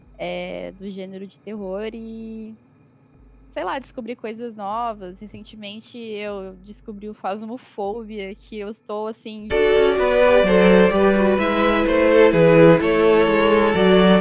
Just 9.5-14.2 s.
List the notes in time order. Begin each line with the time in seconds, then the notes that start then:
9.50 D4 F#4 A4 D5
9.76 C#4
9.99 B3 B4
10.23 G4
10.43 F#3 A4 C5
10.90 G3 G4 B4
11.15 F#4
11.38 G#3 E4 E5
11.86 A3 C5
12.10 A4
12.32 E3 G#4 B4
12.80 A3 A4 C#5
13.27 G#3
13.75 F#3 F#4 D5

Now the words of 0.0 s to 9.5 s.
é, do gênero de terror e sei lá, descobrir coisas novas. Recentemente eu descobri o Phasmophobia, que eu estou assim